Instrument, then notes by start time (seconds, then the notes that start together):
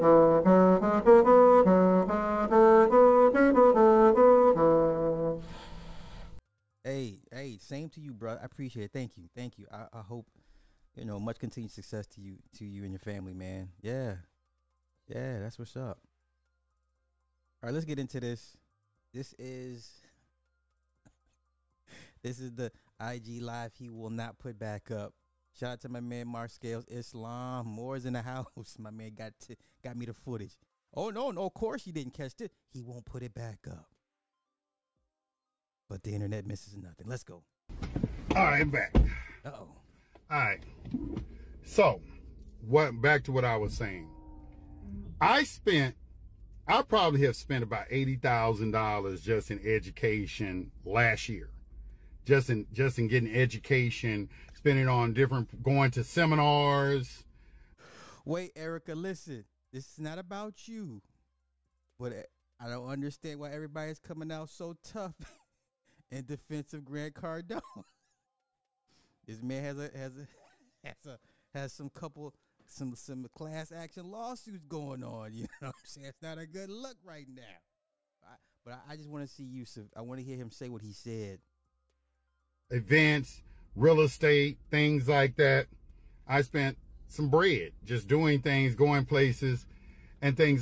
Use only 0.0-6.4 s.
bassoon
0.00 E3
0.44 F#3
0.80 G#3
1.05 A#3
1.23 B3
1.64 F#3
2.07 G#3
2.49 A3
2.89 B3
3.33 C#4
3.53 B3
3.73 A3
4.14 B3
4.54 E3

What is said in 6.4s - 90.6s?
Hey, hey, same to you, bro. I appreciate it. Thank you. Thank you. I, I hope, you know, much continued success to you, to you and your family, man. Yeah. Yeah, that's what's up. All right, let's get into this. This is this is the IG live he will not put back up. Shout out to my man Mark Scales Islam. Moore's in the house. My man got to, got me the footage. Oh no, no, of course he didn't catch it. He won't put it back up. But the internet misses nothing. Let's go. All right, I'm back. Uh oh. All right. So, what back to what I was saying. I spent I probably have spent about eighty thousand dollars just in education last year. Just in just in getting education, spending on different going to seminars. Wait, Erica, listen. This is not about you. But I don't understand why everybody's coming out so tough in defense of Grant Cardone. this man has a has a has a has some couple some some class action lawsuits going on. You know what I'm saying? It's not a good look right now. I, but I, I just want to see you. I want to hear him say what he said. Events, real estate, things like that. I spent some bread just doing things, going places, and things